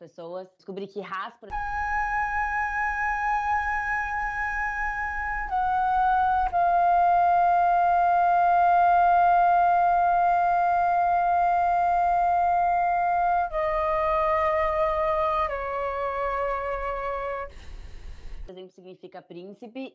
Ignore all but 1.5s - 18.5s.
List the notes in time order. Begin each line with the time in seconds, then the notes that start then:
1.50 G#5
5.49 F#5
6.51 F5
13.50 D#5
15.49 C#5